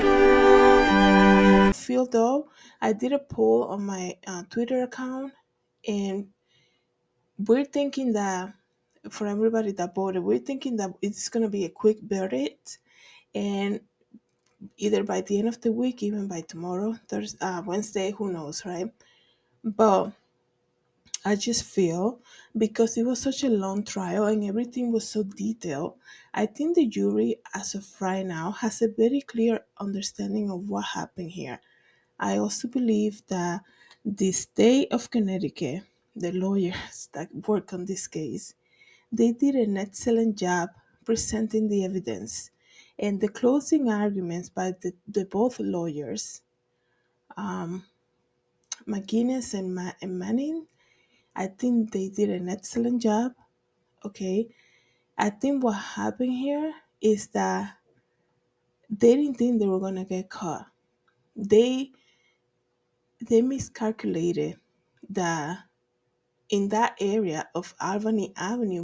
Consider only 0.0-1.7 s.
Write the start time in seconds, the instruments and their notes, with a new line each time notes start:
0.00 cello B3, viola D4, violin G4 G5
0.87 cello G3, violin B4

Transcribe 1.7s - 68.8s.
feel though, I did a poll on my uh, Twitter account, and we're thinking that for everybody that voted, we're thinking that it's going to be a quick verdict, and either by the end of the week, even by tomorrow, Thursday, uh, Wednesday, who knows, right? But I just feel because it was such a long trial and everything was so detailed, I think the jury, as of right now, has a very clear understanding of what happened here. I also believe that the state of Connecticut, the lawyers that work on this case, they did an excellent job presenting the evidence. And the closing arguments by the, the both lawyers, um, McGuinness and, Ma- and Manning, I think they did an excellent job. Okay. I think what happened here is that they didn't think they were gonna get caught. They they miscalculated that in that area of Albany Avenue